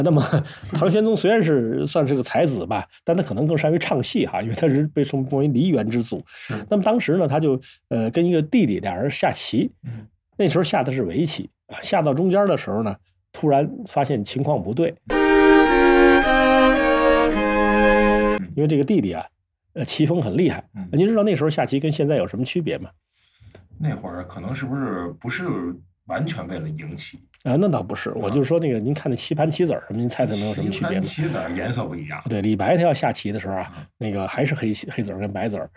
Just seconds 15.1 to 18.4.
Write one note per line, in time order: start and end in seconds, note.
15.10 15.65 D#4
15.10 15.66 G4
15.10 16.21 A#4
15.10 17.29 G5
15.67 16.22 C#4
15.67 16.22 F4
16.22 16.76 C4
16.22 18.38 D#4
16.22 16.73 D#5
16.73 17.31 A#3
16.73 17.28 C#5
17.33 18.38 G#3
17.33 18.38 C5
17.33 18.38 G#5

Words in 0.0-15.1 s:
那么唐玄宗虽然是算是个才子吧，但他可能更善于唱戏哈，因为他是被称为梨园之祖。那么当时呢，他就呃跟一个弟弟俩人下棋，那时候下的是围棋啊，下到中间的时候呢，突然发现情况不对，